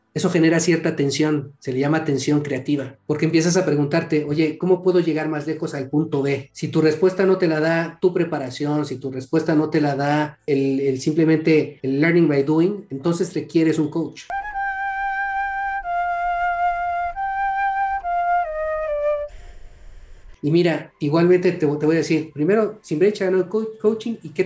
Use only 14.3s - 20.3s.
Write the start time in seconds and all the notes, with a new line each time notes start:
14.30 G5
14.41 G#5
14.53 G5
15.83 F5
17.14 G5
18.02 F5
18.44 D#5
18.87 D5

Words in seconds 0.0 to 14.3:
Eso genera cierta tensión, se le llama tensión creativa, porque empiezas a preguntarte, oye, ¿cómo puedo llegar más lejos al punto B? Si tu respuesta no te la da tu preparación, si tu respuesta no te la da el, simplemente el learning by doing, entonces requieres un coach.